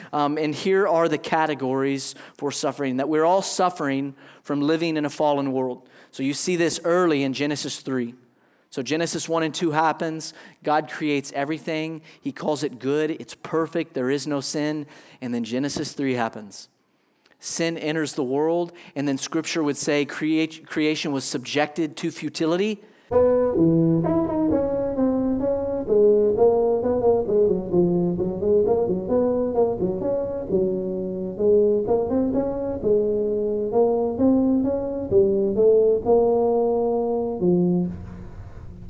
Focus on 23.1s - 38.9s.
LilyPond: \new Staff \with { instrumentName = "tuba" } { \time 4/4 \tempo 4 = 130 b4 e4 e'8 dis'8 cis'4 | c'4 cis'4 gis4 ais4 | b8 ais8 gis8 fis8 f4 fis8 gis8 | ais8 fis8 b4 ais8 fis8 cis'4 |
fis2 gis4 ais8 c'8 | cis'4 gis2 ais4 | c'4 cis'4 g4 a4 | ais2. f4 | }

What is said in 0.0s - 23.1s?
Um, and here are the categories for suffering, that we're all suffering from living in a fallen world. So you see this early in Genesis 3. So Genesis 1 and 2 happens. God creates everything. He calls it good. It's perfect. There is no sin. And then Genesis 3 happens. Sin enters the world, and then scripture would say create, creation was subjected to futility.